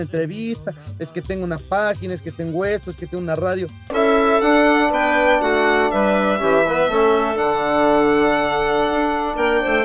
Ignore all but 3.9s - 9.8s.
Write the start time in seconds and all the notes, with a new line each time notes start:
3.90 C#4 E4 A4 E5
4.41 D4 F#5
4.89 B3 B4 G5
5.40 A3 F#4 F#5
5.90 G3 B4 E5
6.38 E3 C#4 G4
6.65 B3 B4
6.88 A3 C#4 A4
7.35 D3 D4 F#5
8.91 D4
9.35 A#3 A#4 G5
9.60 A3 C5